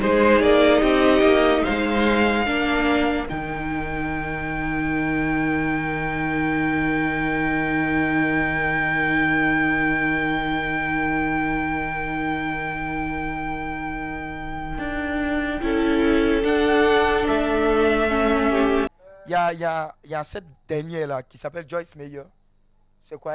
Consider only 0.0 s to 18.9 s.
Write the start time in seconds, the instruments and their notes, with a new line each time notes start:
0.00 cello G#3, viola D#4, violin G#4 C5
0.40 cello A#3, violin D5
0.80 cello C4, violin G4 D#5
1.21 cello A#3
1.63 cello G#3, violin C5 F5
2.44 cello A#3, viola D4, violin A#4
3.28 cello D#3, viola D#4, violin G5
14.78 cello D4
15.61 cello C#4, viola E4, violin A4
16.43 cello D4, viola D4, violin F#5
17.27 cello A3, violin E5
18.08 viola C#4
18.48 violin G4